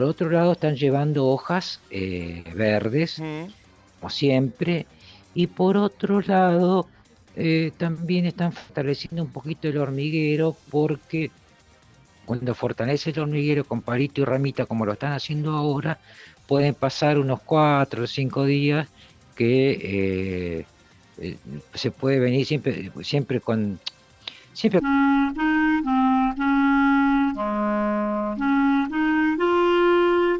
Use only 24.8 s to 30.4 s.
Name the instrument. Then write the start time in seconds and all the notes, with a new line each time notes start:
clarinet
24.80 C#4
25.35 D#4
25.83 C4
26.36 C#4
27.34 G#3
28.36 C#4
28.89 D#4
29.37 F4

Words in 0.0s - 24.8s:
otro lado, están llevando hojas eh, verdes, Mm. como siempre, y por otro lado, eh, también están fortaleciendo un poquito el hormiguero porque cuando fortalece el hormiguero con palito y ramita como lo están haciendo ahora, pueden pasar unos cuatro o cinco días que eh, se puede venir siempre, siempre con siempre